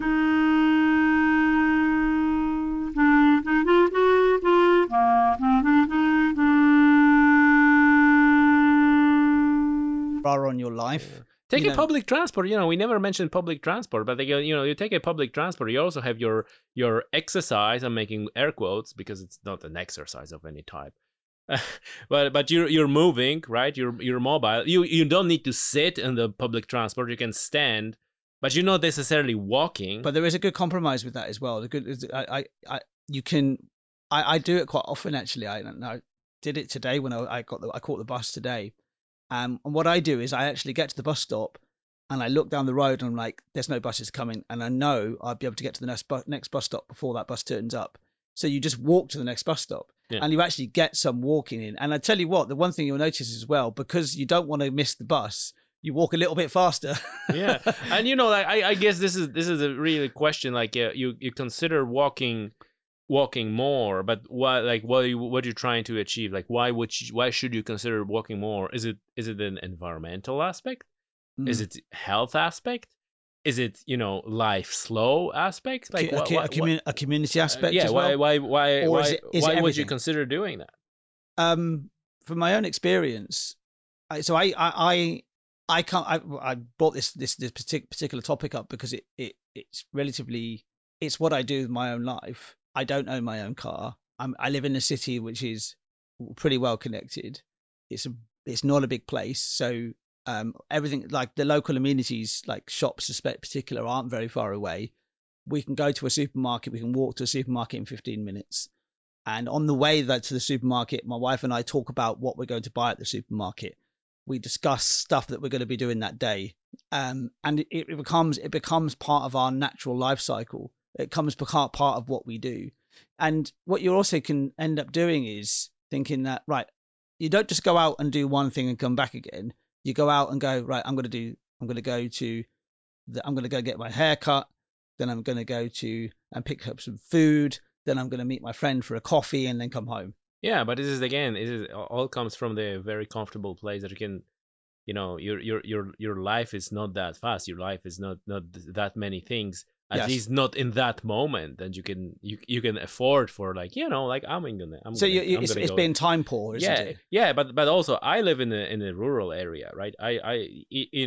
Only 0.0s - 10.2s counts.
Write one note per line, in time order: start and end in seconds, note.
0.00 2.92 D#4
2.93 3.42 D4
3.42 3.64 D#4
3.64 3.88 F4
3.90 4.39 F#4
4.41 4.88 F4
4.88 5.36 A#3
5.38 5.62 C4
5.62 5.86 D4
5.87 6.33 D#4
6.33 10.24 D4